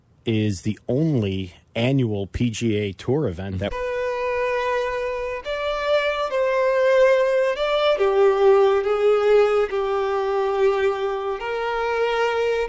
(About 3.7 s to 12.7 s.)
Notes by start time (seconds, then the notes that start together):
3.71 B4
5.45 D5
6.30 C5
7.56 D5
7.97 G4
8.83 G#4
9.70 G4
11.39 A#4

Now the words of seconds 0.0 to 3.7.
is the only annual PGA Tour event mm -hmm.